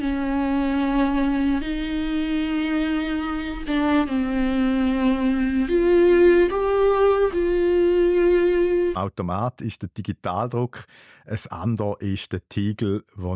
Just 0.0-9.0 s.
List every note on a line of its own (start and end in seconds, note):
0.00 1.61 C#4
1.61 3.63 D#4
3.67 4.07 D4
4.07 5.68 C4
5.68 6.49 F4
6.50 7.31 G4
7.32 8.94 F4